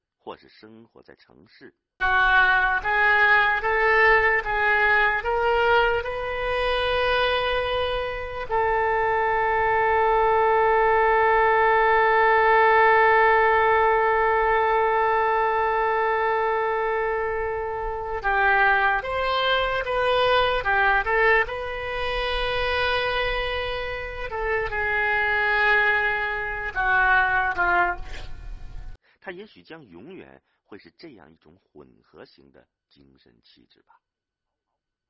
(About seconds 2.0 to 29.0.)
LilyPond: \new Staff \with { instrumentName = "oboe" } { \time 4/4 \tempo 4 = 74 fis'4 gis'4 a'4 gis'4 | ais'4 b'2. | a'1~ | a'1~ |
a'1 | g'4 c''4 b'4 g'8 a'8 | b'2.~ b'8 a'8 | gis'2~ gis'8 fis'4 f'8 | }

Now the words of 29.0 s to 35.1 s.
他也许将永远会是这样一种混合型的精神气质吧。